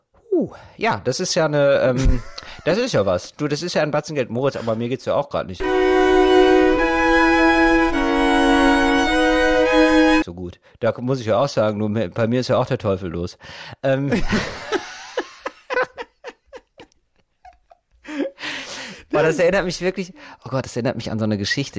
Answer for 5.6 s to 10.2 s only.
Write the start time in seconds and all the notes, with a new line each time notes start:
5.60 D#4 F#4 B4 F#5
6.78 E4 G#5
7.92 C#4 A#4 F#5
9.05 D#4 B4
9.65 G#5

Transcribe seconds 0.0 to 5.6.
Uh, ja, das ist ja eine, ähm, das ist ja was. Du, das ist ja ein Batzen Geld, Moritz, aber mir geht's ja auch gerade nicht